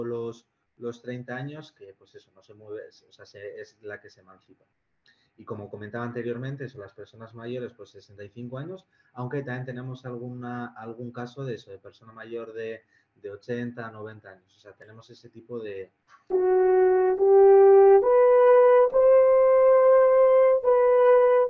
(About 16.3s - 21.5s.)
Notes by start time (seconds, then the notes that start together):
16.30 F#4
17.17 G4
18.02 B4
18.92 C5
20.63 B4